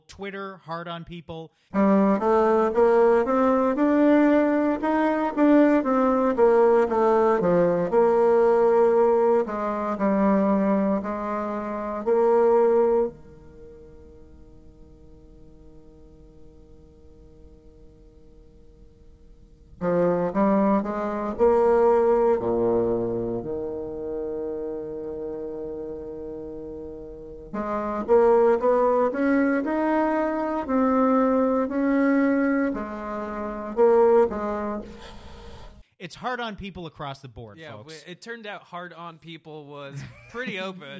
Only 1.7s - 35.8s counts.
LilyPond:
\new Staff \with { instrumentName = "bassoon" } { \time 4/4 \tempo 4 = 58 g8 a8 ais8 c'8 d'4 dis'8 d'8 | c'8 ais8 a8 f8 ais4. gis8 | g4 gis4 ais4 dis4~ | dis1~ |
dis4. f8 g8 gis8 ais4 | ais,4 dis2.~ | dis4 gis8 ais8 b8 cis'8 dis'4 | c'4 cis'4 gis4 ais8 gis8 | }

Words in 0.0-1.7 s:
Twitter hard on people.